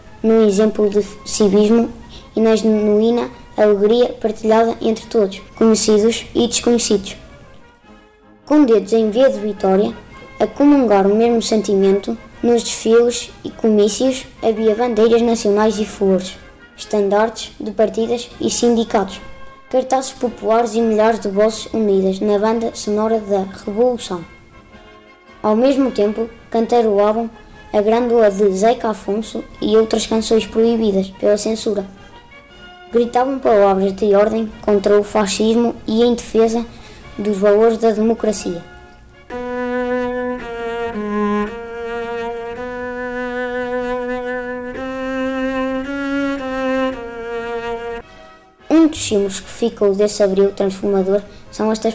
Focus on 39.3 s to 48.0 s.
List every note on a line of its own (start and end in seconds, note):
39.30 40.39 B3
40.41 40.93 A#3
40.93 41.47 G#3
41.47 42.56 A#3
42.56 44.74 B3
44.76 45.85 C4
45.85 46.39 C#4
46.39 46.93 C4
46.93 48.01 A#3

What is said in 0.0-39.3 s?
no exemplo de civismo e na genuína alegria partilhada entre todos, conhecidos e desconhecidos. Com dedos em via de vitória, a comungar o mesmo sentimento, nos desfiles e comícios havia bandeiras nacionais e flores, estandartes de partidas e sindicatos, cartazes populares e milhares de vozes unidas na banda sonora da Revolução. Ao mesmo tempo, cantaroavam a grândola de Zeca Afonso e outras canções proibidas pela censura. Gritavam palavras de ordem contra o fascismo e em defesa dos valores da democracia.